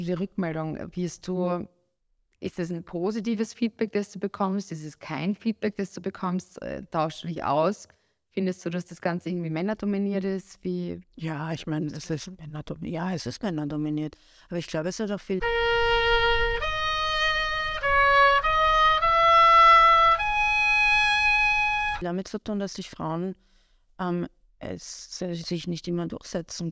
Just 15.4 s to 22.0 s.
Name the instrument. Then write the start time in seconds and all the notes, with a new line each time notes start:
oboe
15.42 A#4
16.60 D#5
17.82 C#5
18.42 D#5
19.01 E5
20.18 G#5